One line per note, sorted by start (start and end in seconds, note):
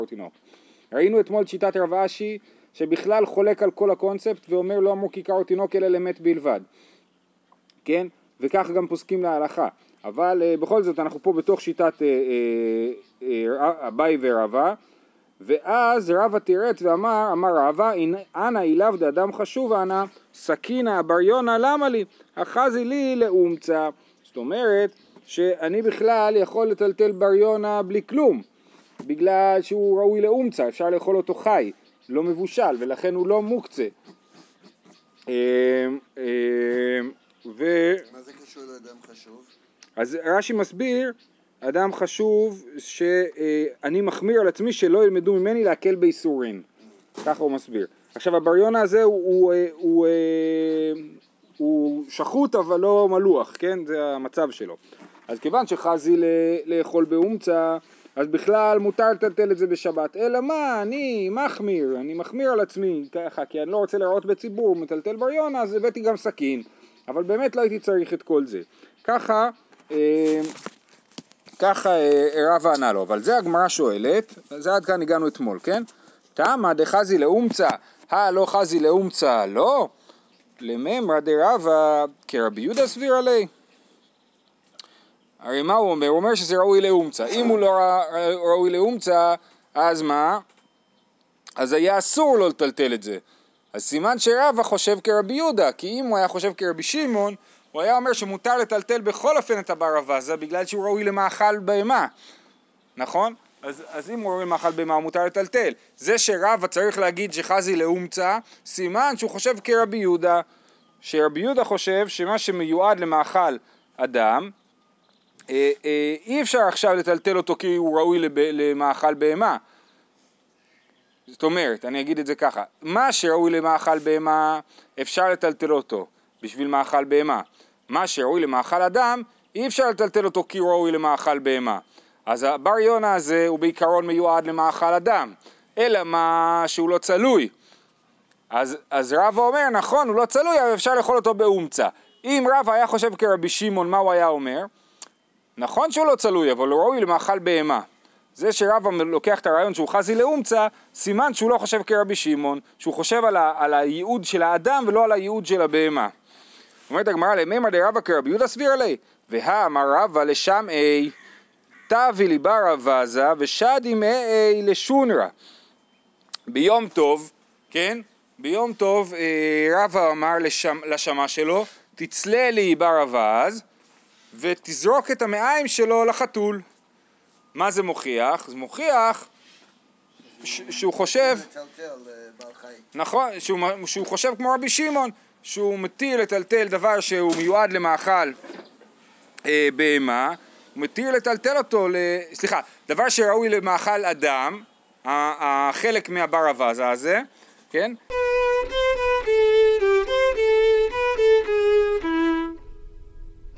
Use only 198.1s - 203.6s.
198.10 198.65 B4
198.71 198.95 C5
198.95 199.23 B4
199.25 199.79 A4
199.79 200.07 G4
200.07 200.34 C5
200.35 200.90 A4
200.91 201.16 B4
201.16 201.44 A4
201.46 202.01 G#4
202.02 202.57 E4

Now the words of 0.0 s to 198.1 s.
או תינוק ראינו אתמול את שיטת רב אשי שבכלל חולק על כל הקונספט ואומר לא אמור כיכר תינוק אלא למת בלבד, כן? וכך גם פוסקים להלכה. אבל uh, בכל זאת אנחנו פה בתוך שיטת uh, uh, uh, אביי ורבא ואז רבא תירץ ואמר, אמר רבא, אנא אילאו דאדם חשוב אנא, סכינא בריונה למה לי? אחזי לי לאומצא. זאת אומרת שאני בכלל יכול לטלטל בריונה בלי כלום. בגלל שהוא ראוי לאומצה, אפשר לאכול אותו חי, לא מבושל, ולכן הוא לא מוקצה. אמ, אמ, ו... מה זה קשור לאדם חשוב? אז רש"י מסביר, אדם חשוב שאני מחמיר על עצמי שלא ילמדו ממני להקל בייסורים, ככה הוא מסביר. עכשיו הבריונה הזה הוא, הוא, הוא, הוא, הוא שחוט אבל לא מלוח, כן? זה המצב שלו. אז כיוון שחזי לאכול באומצה אז בכלל מותר לטלטל את זה בשבת, אלא מה, אני מחמיר, אני מחמיר על עצמי ככה, כי אני לא רוצה לראות בציבור, מטלטל בריונה, אז הבאתי גם סכין, אבל באמת לא הייתי צריך את כל זה. ככה, אה, ככה אה, רבא ענה לו, אבל זה הגמרא שואלת, זה עד כאן הגענו אתמול, כן? תמא דחזי לאומצא, הלא חזי לאומצא, לא? לממרא דרבא כרבי יהודה סביר עלי. הרי מה הוא אומר? הוא אומר שזה ראוי לאומצה. אם הוא לא ראוי לאומצה, אז מה? אז היה אסור לו לטלטל את זה. אז סימן שרבא חושב כרבי יהודה, כי אם הוא היה חושב כרבי שמעון, הוא היה אומר שמותר לטלטל בכל אופן את הבר אבזה, בגלל שהוא ראוי למאכל בהמה, נכון? אז, אז אם הוא ראוי למאכל בהמה, מותר לטלטל. זה שרבא צריך להגיד שחזי לאומצה, סימן שהוא חושב כרבי יהודה, שרבי יהודה חושב שמה שמיועד למאכל אדם, אי אפשר עכשיו לטלטל אותו כי הוא ראוי למאכל בהמה. זאת אומרת, אני אגיד את זה ככה, מה שראוי למאכל בהמה אפשר לטלטל אותו בשביל מאכל בהמה. מה שראוי למאכל אדם אי אפשר לטלטל אותו כי הוא ראוי למאכל בהמה. אז הבר יונה הזה הוא בעיקרון מיועד למאכל אדם, אלא מה שהוא לא צלוי. אז, אז רבא אומר, נכון, הוא לא צלוי, אבל אפשר לאכול אותו באומצה. אם רבא היה חושב כרבי שמעון, מה הוא היה אומר? נכון שהוא לא צלוי, אבל הוא ראוי למאכל בהמה. זה שרבא לוקח את הרעיון שהוא חזי לאומצה, סימן שהוא לא חושב כרבי שמעון, שהוא חושב על, ה, על הייעוד של האדם ולא על הייעוד של הבהמה. אומרת הגמרא למימר דרבא כרבי יהודה סביר עלי, והאמר רבא לשם אי, תבי ליבר אבזה ושדי מאי לשונרה. ביום טוב, כן? ביום טוב אה, רבא אמר לשמה שלו, תצלה לי בר אבז, ותזרוק את המעיים שלו לחתול. מה זה מוכיח? זה מוכיח שהוא חושב... נכון, שהוא, שהוא חושב כמו רבי שמעון, שהוא מתיר לטלטל דבר שהוא מיועד למאכל אה, בהמה, הוא מתיר לטלטל אותו, ל... סליחה, דבר שראוי למאכל אדם, החלק מהבר אבזה הזה, כן?